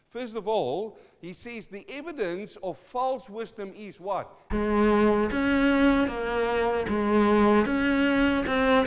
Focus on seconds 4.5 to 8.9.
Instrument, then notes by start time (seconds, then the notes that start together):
cello
4.51 G#3
5.31 C#4
6.07 A#3
6.88 G#3
7.65 C#4
8.46 C4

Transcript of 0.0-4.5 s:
First of all, he says the evidence of false wisdom is what?